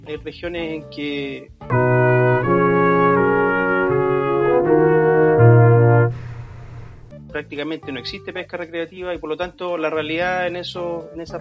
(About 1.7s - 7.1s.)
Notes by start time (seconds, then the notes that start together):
1.70 B2 D#4 F#4 B4
2.42 F3 C#4 G#4 C#5
3.15 F#3 A#4
3.56 F#4
3.89 C#3 G#4
4.25 F4
4.46 B3
4.61 D#3 A#3 F#4
5.02 D#4
5.37 A#2 F4
5.73 D4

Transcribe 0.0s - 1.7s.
regiones en que